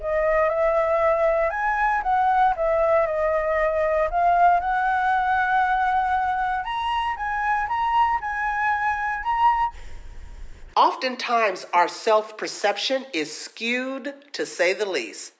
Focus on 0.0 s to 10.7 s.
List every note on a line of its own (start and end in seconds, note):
0.00 0.49 D#5
0.49 1.50 E5
1.50 2.01 G#5
2.03 2.54 F#5
2.56 3.06 E5
3.06 4.09 D#5
4.10 4.59 F5
4.59 6.64 F#5
6.64 7.15 A#5
7.16 7.67 G#5
7.68 8.19 A#5
8.20 9.23 G#5
9.23 9.74 A#5